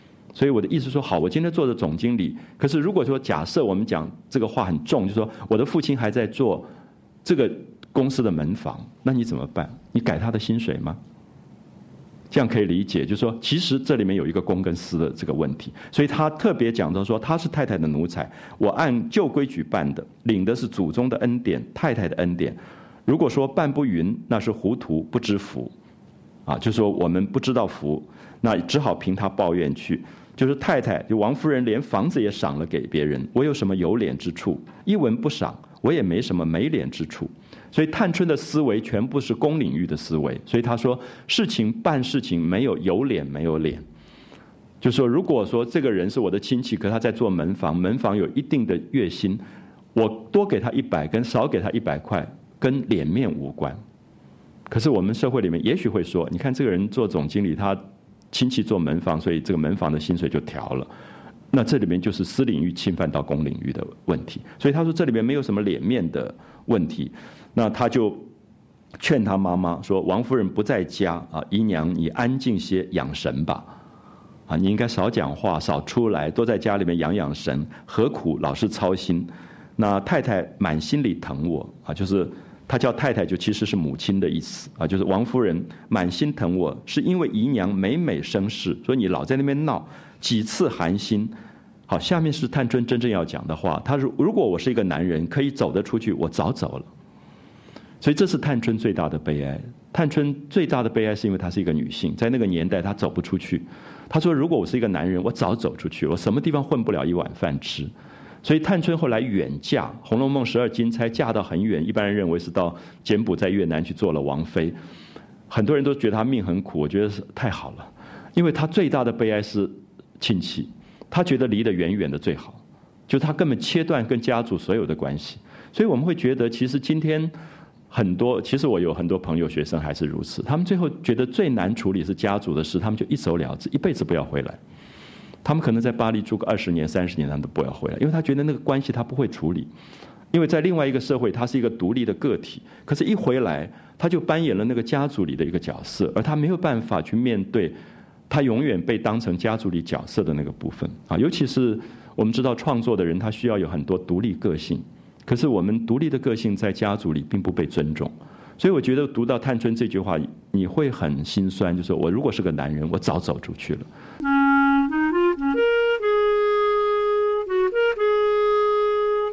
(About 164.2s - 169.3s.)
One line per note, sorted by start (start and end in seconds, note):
164.20 164.88 C#4
164.88 165.11 D#4
165.11 165.34 F4
165.36 165.54 C#4
165.54 165.99 A#4
165.99 167.46 G#4
167.46 167.69 F#4
167.71 167.94 A#4
167.96 169.32 G#4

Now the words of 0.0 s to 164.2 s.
所以我的意思说，好，我今天做的总经理，可是如果说假设我们讲这个话很重，就说我的父亲还在做这个公司的门房，那你怎么办？你改他的薪水吗？这样可以理解，就是说，其实这里面有一个公跟私的这个问题。所以他特别讲到说，他是太太的奴才，我按旧规矩办的，领的是祖宗的恩典，太太的恩典。如果说办不匀，那是糊涂不知福，啊，就说我们不知道福，那只好凭他抱怨去。就是太太，就王夫人连房子也赏了给别人，我有什么有脸之处？一文不赏，我也没什么没脸之处。所以探春的思维全部是公领域的思维，所以他说事情办事情没有有脸没有脸，就说如果说这个人是我的亲戚，可他在做门房，门房有一定的月薪，我多给他一百，跟少给他一百块。跟脸面无关，可是我们社会里面也许会说，你看这个人做总经理，他亲戚做门房，所以这个门房的薪水就调了。那这里面就是私领域侵犯到公领域的问题，所以他说这里面没有什么脸面的问题。那他就劝他妈妈说：“王夫人不在家啊，姨娘你安静些养神吧，啊，你应该少讲话，少出来，多在家里面养养神，何苦老是操心？那太太满心里疼我啊，就是。”他叫太太，就其实是母亲的意思啊，就是王夫人满心疼我，是因为姨娘每每生事，所以你老在那边闹，几次寒心。好，下面是探春真正要讲的话。他说：“如果我是一个男人，可以走得出去，我早走了。”所以这是探春最大的悲哀。探春最大的悲哀是因为她是一个女性，在那个年代她走不出去。她说：“如果我是一个男人，我早走出去，我什么地方混不了一碗饭吃。”所以探春后来远嫁，《红楼梦》十二金钗嫁到很远，一般人认为是到柬埔寨、越南去做了王妃。很多人都觉得她命很苦，我觉得是太好了，因为她最大的悲哀是亲戚，她觉得离得远远的最好，就她根本切断跟家族所有的关系。所以我们会觉得，其实今天很多，其实我有很多朋友、学生还是如此，他们最后觉得最难处理是家族的事，他们就一走了之，一辈子不要回来。他们可能在巴黎住个二十年、三十年，他们都不要回来，因为他觉得那个关系他不会处理，因为在另外一个社会，他是一个独立的个体，可是，一回来他就扮演了那个家族里的一个角色，而他没有办法去面对他永远被当成家族里角色的那个部分啊。尤其是我们知道创作的人，他需要有很多独立个性，可是我们独立的个性在家族里并不被尊重，所以我觉得读到探春这句话，你会很心酸，就是我如果是个男人，我早走出去了。